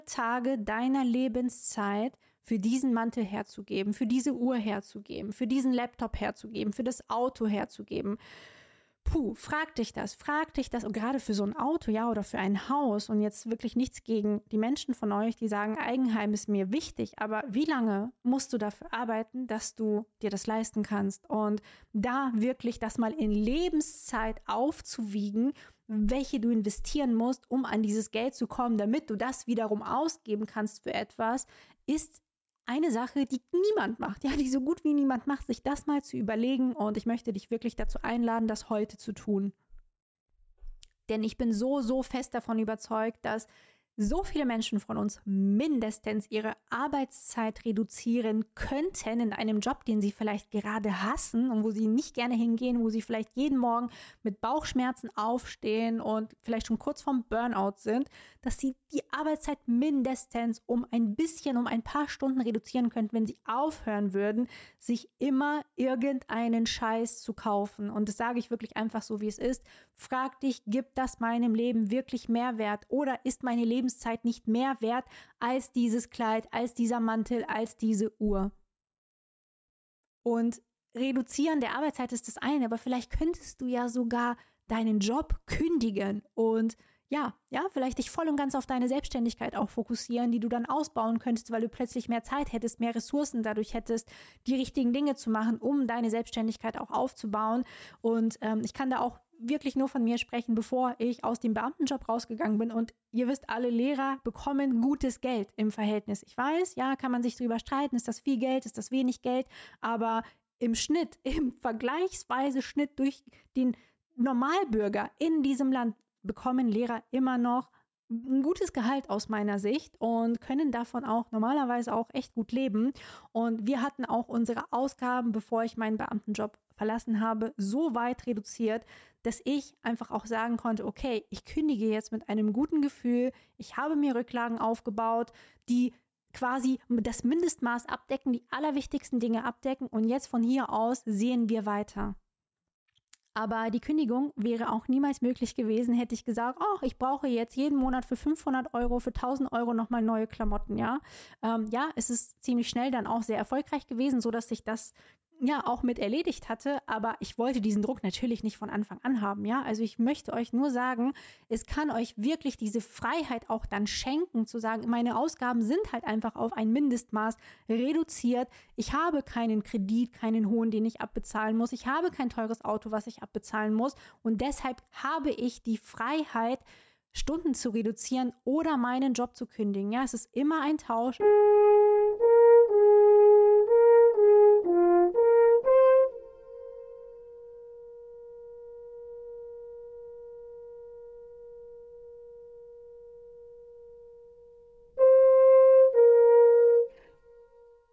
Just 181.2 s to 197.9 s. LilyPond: \new Staff \with { instrumentName = "horn" } { \time 4/4 \tempo 4 = 122 gis'2 ais'4 gis'4~ | gis'4 ais'4 gis'4 f'4 | ais'4 c''4 ais'2~ | ais'1~ |
ais'1~ | ais'1~ | ais'1 | c''2 ais'2 | }